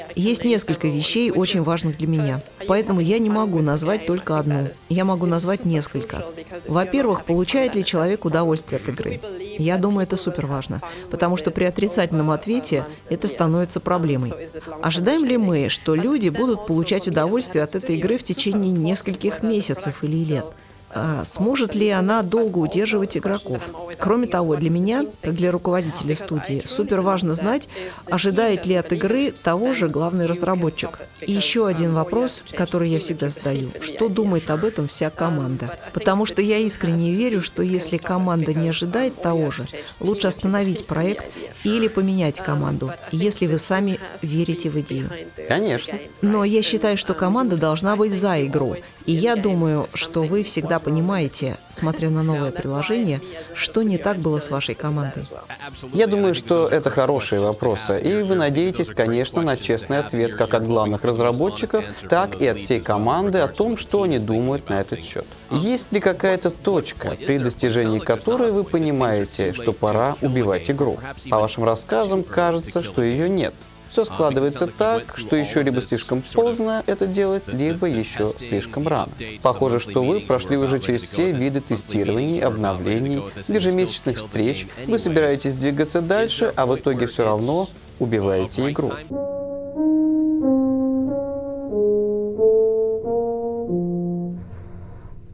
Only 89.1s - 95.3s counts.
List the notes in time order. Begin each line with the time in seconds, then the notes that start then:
89.10 C#4
89.75 D#4
90.41 C4
91.07 C#4
91.69 G#3
92.37 A3
93.04 A#3
93.67 F3